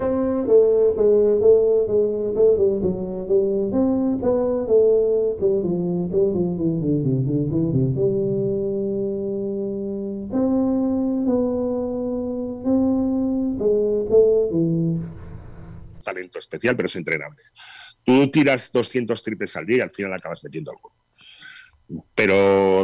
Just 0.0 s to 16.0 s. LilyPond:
\new Staff \with { instrumentName = "tuba" } { \time 4/4 \tempo 4 = 128 c'4 a4 gis4 a4 | gis4 a8 g8 fis4 g4 | c'4 b4 a4. g8 | f4 g8 f8 e8 d8 c8 d8 |
e8 c8 g2.~ | g2 c'2 | b2. c'4~ | c'4 gis4 a4 e4 | }